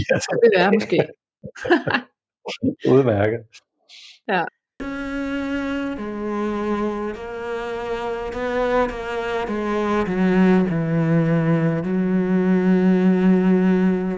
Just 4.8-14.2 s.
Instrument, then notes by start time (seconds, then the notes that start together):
cello
4.80 C#4
5.97 G#3
7.15 A#3
8.32 B3
8.89 A#3
9.47 G#3
10.07 F#3
10.69 E3
11.83 F#3